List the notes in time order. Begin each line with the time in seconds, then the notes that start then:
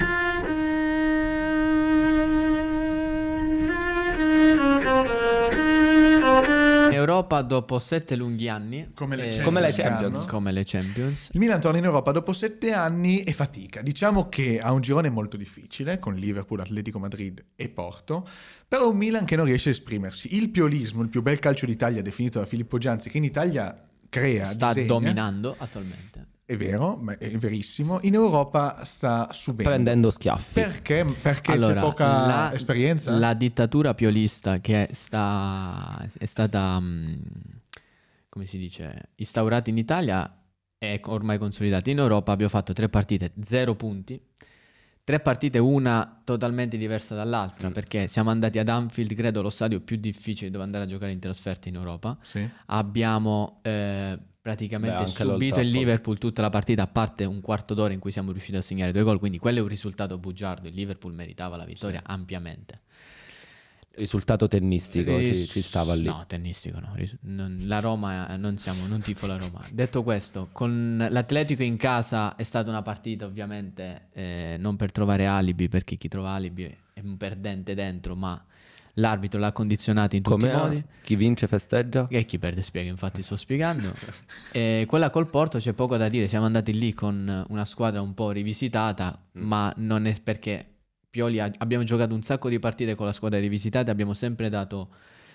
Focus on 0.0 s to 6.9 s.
0.00 F4
0.46 D#4
3.68 F4
4.15 D#4
4.57 C#4
4.84 C4
5.06 A#3
5.55 D#4
6.21 C4
6.46 D4